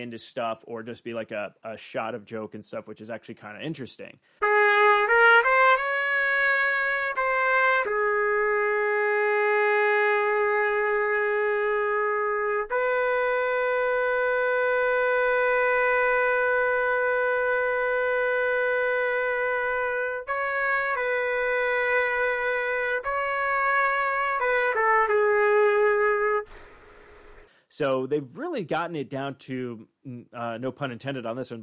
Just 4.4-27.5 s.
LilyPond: \new Staff \with { instrumentName = "trumpet" } { \time 4/4 \tempo 4 = 87 gis'4 ais'8 c''8 cis''2 | c''4 gis'2.~ | gis'1 | b'1~ |
b'1~ | b'2. cis''4 | b'2. cis''4~ | cis''4 b'8 a'8 gis'2 | }